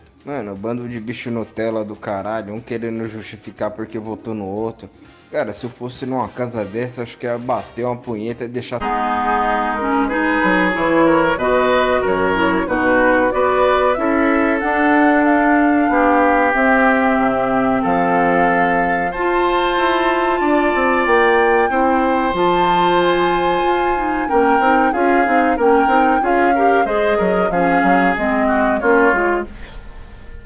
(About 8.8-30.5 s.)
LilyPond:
<<
  \new Staff \with { instrumentName = "flute" } { \time 4/4 \tempo 4 = 93 gis'4. ais'8 b'4 cis''4 | dis''4 cis''4 b'4 d''4 | e''4 fis''4 f''2 | e''2 f''2 |
a''2. g''4~ | g''4 a''4 gis''2 | g''4 f''4 g''4 f''4 | dis''4 f''4 dis''4 cis''4 | }
  \new Staff \with { instrumentName = "oboe" } { \time 4/4 dis'2 gis'4. ais'8 | b'4 ais'4 fis'4 b'4 | a'2. g'4~ | g'2 a'2 |
c''2 d''2 | c''1 | ais'4 gis'4 ais'4 gis'8 ais'8 | c''8 ais'8 gis'4. fis'8 f'4 | }
  \new Staff \with { instrumentName = "clarinet" } { \time 4/4 b4. cis'8 dis'4 e'4 | fis'4. e'8 dis'4 fis'4 | e'4 d'2. | c'1 |
f'1 | e'4 f'2~ f'8 dis'8 | cis'8 dis'8 f'8 dis'8 cis'8 dis'8 f'8 g'8 | gis'4 cis'4 c'4 cis'8 f'8 | }
  \new Staff \with { instrumentName = "bassoon" } { \time 4/4 gis2~ gis8 fis8 e4 | b,4 fis,4 b,4 b4 | cis'4 d'2 b4 | c'4 c4 f2 |
f'4 e'4 d'8 c'8 ais4 | c'4 f2 f'4 | ais8 c'8 cis'8 c'8 ais8 c'8 cis'4 | gis8 fis8 f8 fis8 gis4 ais8 gis8 | }
>>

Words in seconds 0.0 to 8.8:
Mano, bando de bicho Nutella do caralho, um querendo justificar porque votou no outro. Cara, se eu fosse numa casa dessa, acho que ia bater uma punheta e deixar